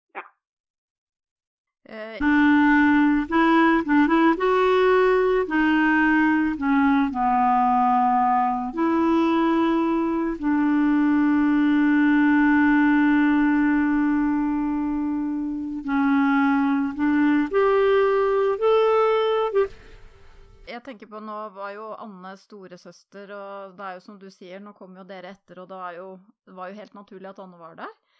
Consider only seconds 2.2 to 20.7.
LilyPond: \new Staff \with { instrumentName = "clarinet" } { \time 4/4 \tempo 4 = 110 d'2 e'4 d'8 e'8 | fis'2 dis'2 | cis'4 b2. | e'2. d'4~ |
d'1~ | d'1~ | d'4 cis'2 d'4 | g'2 a'4.~ a'16 g'16 | }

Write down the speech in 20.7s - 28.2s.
jeg tenker på, Nå var jo Anne storesøster, og det er jo som du sier, nå kom jo dere etter, og det var jo, det var jo helt naturlig at Anne var der.